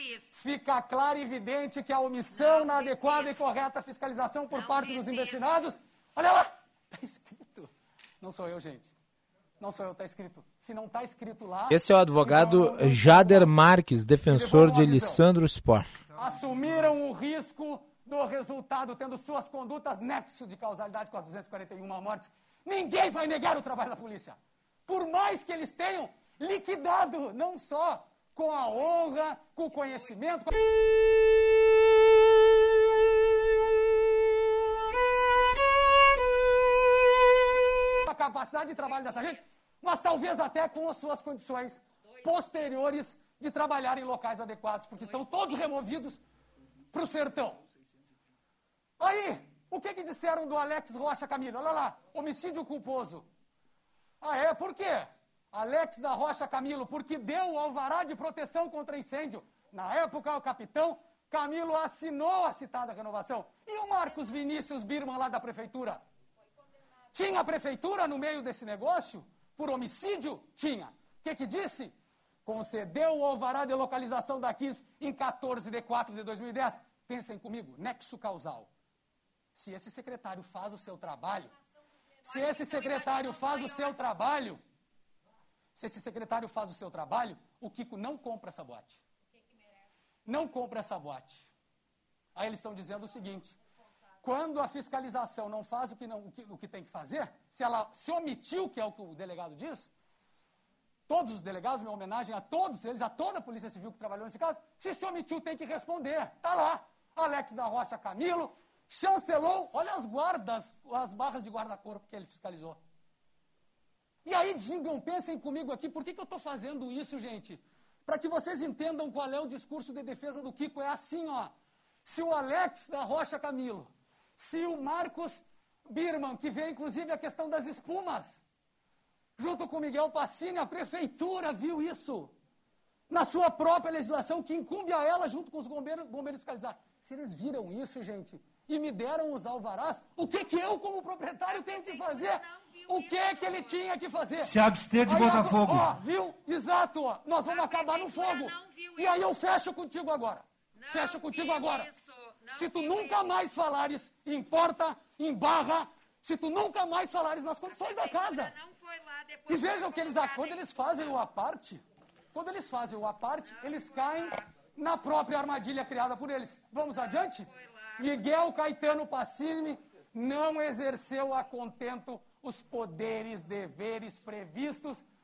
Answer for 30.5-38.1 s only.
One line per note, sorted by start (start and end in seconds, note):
30.52 34.92 A4
34.92 35.55 B4
35.56 36.17 C#5
36.17 38.06 B4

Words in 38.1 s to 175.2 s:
a capacidade de trabalho dessa gente, mas talvez até com as suas condições posteriores de trabalhar em locais adequados, porque estão todos removidos para o sertão. Aí, o que, que disseram do Alex Rocha Camilo? Olha lá, homicídio culposo. Ah, é? Por quê? Alex da Rocha Camilo, porque deu o alvará de proteção contra incêndio. Na época, o capitão Camilo assinou a citada renovação. E o Marcos Vinícius Birman, lá da prefeitura? Tinha a prefeitura no meio desse negócio? Por homicídio? Tinha. O que, que disse? Concedeu o alvará de localização da KISS em 14 de 4 de 2010. Pensem comigo, nexo causal. Se esse secretário faz o seu trabalho, se esse secretário faz o seu trabalho, se esse secretário faz o seu trabalho, o Kiko não compra essa boate. Não compra essa boate. Aí eles estão dizendo o seguinte: quando a fiscalização não faz o que, não, o que, o que tem que fazer, se ela se omitiu, que é o que o delegado diz, todos os delegados, minha homenagem a todos eles, a toda a Polícia Civil que trabalhou nesse caso, se se omitiu tem que responder. Tá lá. Alex da Rocha Camilo chancelou, olha as guardas, as barras de guarda-corpo que ele fiscalizou. E aí digam, pensem comigo aqui, por que, que eu estou fazendo isso, gente? Para que vocês entendam qual é o discurso de defesa do Kiko. É assim, ó. Se o Alex da Rocha Camilo, se o Marcos Birman, que vê inclusive a questão das espumas, junto com Miguel Passini, a prefeitura viu isso na sua própria legislação, que incumbe a ela, junto com os bombeiros, bombeiros fiscalizar. Se eles viram isso, gente, e me deram os alvarás, o que, que eu, como proprietário, tenho que fazer? O que que ele tinha que fazer? Se abster de botar fogo. Ó, viu? Exato, ó. Nós vamos acabar no fogo. E aí eu fecho contigo agora. fecho contigo agora. Se tu nunca mais falares em porta, em barra, se tu nunca mais falares nas condições da casa. E vejam que eles, quando eles fazem o aparte, quando eles fazem o aparte, eles caem na própria armadilha criada por eles. Vamos adiante? Miguel Caetano Passini não exerceu a contento os poderes, deveres previstos